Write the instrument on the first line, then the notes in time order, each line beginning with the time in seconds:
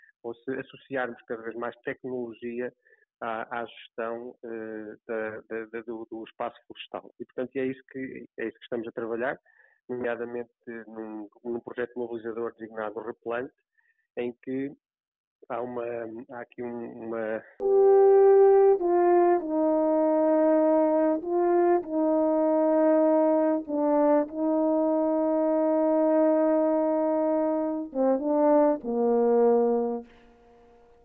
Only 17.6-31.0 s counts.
horn
17.60 G4
18.79 F4
19.39 D#4
21.21 F4
21.82 D#4
23.67 D4
24.27 D#4
27.93 C4
28.19 D4
28.83 A#3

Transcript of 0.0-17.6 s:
ou se associarmos cada vez mais tecnologia à, à gestão uh, da, da, do, do, espaço florestal. E, portanto, é isso que, é isso que estamos a trabalhar, nomeadamente num, num projeto mobilizador designado Replante, em que há, uma, há aqui um, uma,